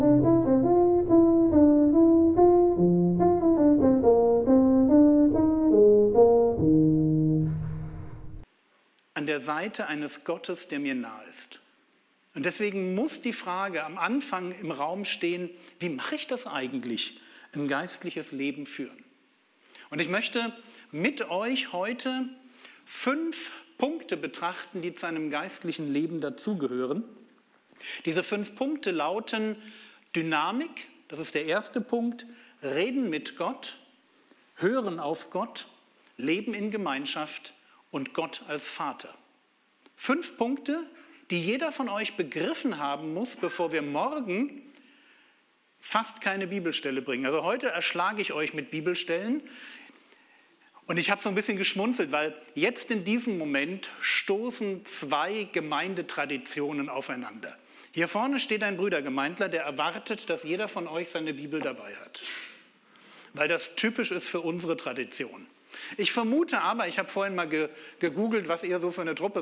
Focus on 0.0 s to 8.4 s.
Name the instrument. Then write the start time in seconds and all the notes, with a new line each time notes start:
tuba
0.00 D4
0.23 E4
0.45 C4
0.63 F4
1.09 E4
1.51 D4
1.92 E4
2.36 F4
2.77 F3
3.19 F4
3.40 E4
3.57 D4
3.81 C4
4.03 A#3
4.46 C4
4.88 D4
5.34 D#4
5.70 G#3
6.14 A#3
6.58 D#3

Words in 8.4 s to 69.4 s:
an der Seite eines Gottes, der mir nahe ist. Und deswegen muss die Frage am Anfang im Raum stehen, wie mache ich das eigentlich, ein geistliches Leben führen? Und ich möchte mit euch heute fünf Punkte betrachten, die zu einem geistlichen Leben dazugehören. Diese fünf Punkte lauten Dynamik, das ist der erste Punkt, Reden mit Gott, Hören auf Gott, Leben in Gemeinschaft und Gott als Vater. Fünf Punkte, die jeder von euch begriffen haben muss, bevor wir morgen fast keine Bibelstelle bringen. Also heute erschlage ich euch mit Bibelstellen. Und ich habe so ein bisschen geschmunzelt, weil jetzt in diesem Moment stoßen zwei Gemeindetraditionen aufeinander. Hier vorne steht ein Brüdergemeindler, der erwartet, dass jeder von euch seine Bibel dabei hat, weil das typisch ist für unsere Tradition. Ich vermute aber, ich habe vorhin mal ge gegoogelt, was ihr so für eine Truppe